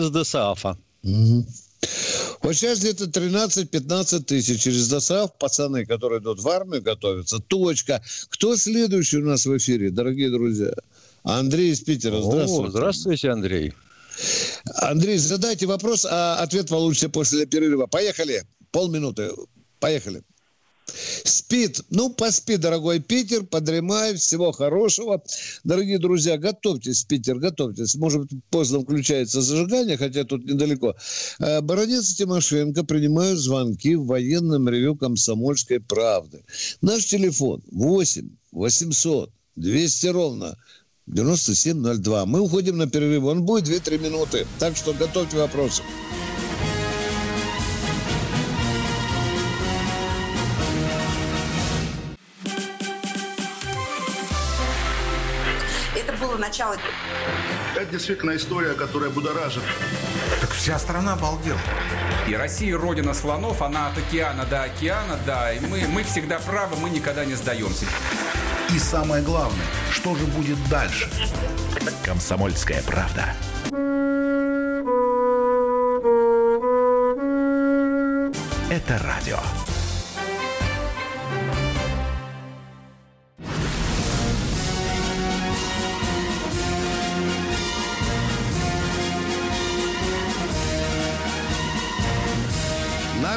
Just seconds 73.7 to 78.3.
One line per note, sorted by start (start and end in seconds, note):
73.70 74.84 C#4
74.84 75.99 B3
76.02 76.59 A#3
76.59 77.15 B3
77.15 78.30 C#4